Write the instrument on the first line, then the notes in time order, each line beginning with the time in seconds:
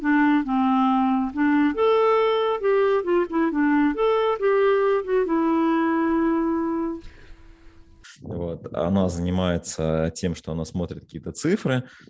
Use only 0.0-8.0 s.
clarinet
0.00 D4
0.44 C4
1.33 D4
1.74 A4
2.60 G4
3.03 F4
3.29 E4
3.51 D4
3.94 A4
4.39 G4
5.04 F#4
5.25 E4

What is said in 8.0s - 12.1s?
Вот. Она занимается тем, что она смотрит какие-то цифры,